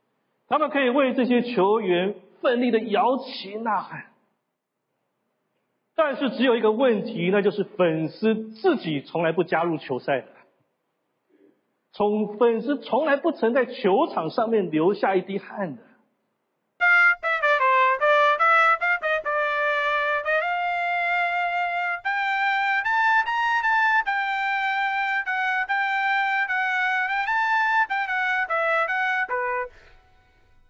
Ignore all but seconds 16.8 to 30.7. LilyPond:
\new Staff \with { instrumentName = "trumpet" } { \time 4/4 \tempo 4 = 149 f''4 e''8 d''8 c''4 d''4 | e''4 f''8 dis''8 d''2~ | d''8 dis''8 f''2.~ | f''4 g''2 a''4 |
ais''4 a''4 g''2~ | g''4 fis''4 g''2 | fis''4. g''8 a''4. g''8 | fis''4 e''4 fis''4 b'4 | }